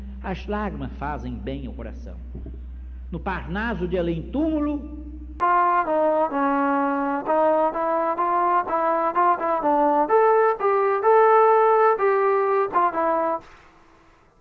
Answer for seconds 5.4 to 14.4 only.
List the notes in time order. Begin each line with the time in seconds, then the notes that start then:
5.40 F4
5.86 D#4
6.30 C#4
7.26 D#4
7.73 E4
8.17 F4
8.68 E4
9.15 F4
9.39 E4
9.62 D4
10.08 A4
10.59 G4
11.02 A4
11.98 G4
12.74 F4
12.93 E4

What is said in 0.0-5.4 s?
As lágrimas fazem bem ao coração. No Parnaso de Além Túmulo,